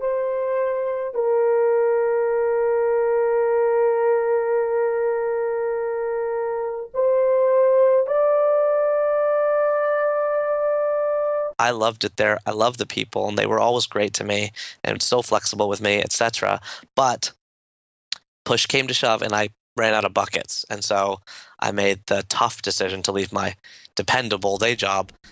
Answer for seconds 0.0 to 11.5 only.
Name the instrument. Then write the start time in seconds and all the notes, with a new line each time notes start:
horn
0.00 C5
1.14 A#4
6.93 C5
8.06 D5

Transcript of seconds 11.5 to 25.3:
I loved it there. I loved the people and they were always great to me and so flexible with me, etc. But push came to shove and I ran out of buckets. And so I made the tough decision to leave my dependable day job.